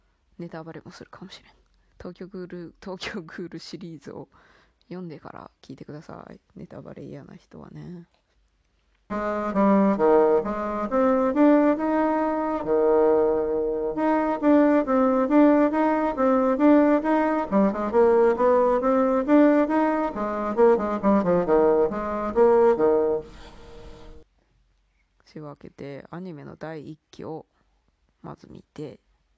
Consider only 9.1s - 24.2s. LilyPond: \new Staff \with { instrumentName = "bassoon" } { \time 4/4 \tempo 4 = 136 gis4 g4 dis4 gis4 | c'4 d'4 dis'2 | dis2. dis'4 | d'4 c'4 d'4 dis'4 |
c'4 d'4 dis'4 g8 gis8 | ais4 b4 c'4 d'4 | dis'4 gis4 ais8 gis8 g8 f8 | dis4 gis4 ais4 dis4 | }